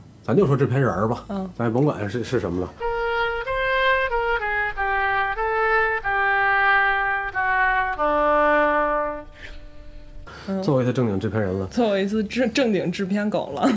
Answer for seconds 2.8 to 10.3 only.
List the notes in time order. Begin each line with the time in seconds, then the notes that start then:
2.80 A#4
3.45 C5
4.10 A#4
4.40 G#4
4.76 G4
5.36 A4
6.03 G4
7.33 F#4
7.96 D4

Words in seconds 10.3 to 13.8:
了，做过一次正经制片人了。做一次正正经制片狗了。